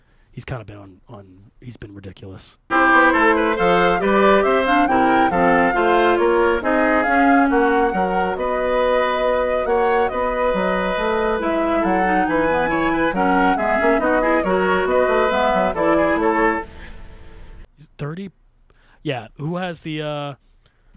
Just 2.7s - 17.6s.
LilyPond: <<
  \new Staff \with { instrumentName = "flute" } { \time 4/4 \tempo 4 = 138 c''2 f''4 d''4 | e''8 f''8 g''4 f''2 | cis''4 dis''4 f''4 fis''4~ | fis''4 dis''2. |
fis''4 dis''2. | e''4 fis''4 gis''2 | fis''4 e''4 dis''4 cis''4 | dis''4 e''4 d''4 cis''4 | }
  \new Staff \with { instrumentName = "oboe" } { \time 4/4 g'4 a'8 b'8 c''4 b'4 | c''4 ais'4 a'4 c''4 | ais'4 gis'2 fis'4 | ais'4 b'2. |
cis''4 b'2.~ | b'4 a'4 b'4 cis''8 b'8 | ais'4 gis'4 fis'8 gis'8 ais'4 | b'2 a'8 gis'8 a'4 | }
  \new Staff \with { instrumentName = "clarinet" } { \time 4/4 e'2 a'4 g'4~ | g'8 d'8 e'4 c'4 f'4~ | f'4 dis'4 cis'2 | fis'1~ |
fis'1 | e'4. dis'4 b8 e'4 | cis'4 b8 cis'8 dis'8 e'8 fis'4~ | fis'4 b4 e'2 | }
  \new Staff \with { instrumentName = "bassoon" } { \time 4/4 c'8 b8 a4 f4 g4 | c'4 c4 f4 a4 | ais4 c'4 cis'4 ais4 | fis4 b2. |
ais4 b4 fis4 a4 | gis4 fis4 e2 | fis4 gis8 ais8 b4 fis4 | b8 a8 gis8 fis8 e4 a4 | }
>>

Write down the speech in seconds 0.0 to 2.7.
He's kind of been on, on he's been ridiculous.